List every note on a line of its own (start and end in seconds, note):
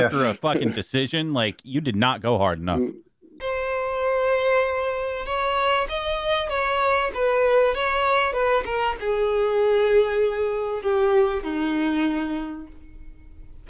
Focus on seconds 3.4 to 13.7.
3.40 5.25 C5
5.25 5.87 C#5
5.89 6.49 D#5
6.49 7.11 C#5
7.14 7.74 B4
7.74 8.32 C#5
8.32 8.63 B4
8.65 8.96 A#4
9.00 10.82 G#4
10.82 11.43 G4
11.43 12.67 D#4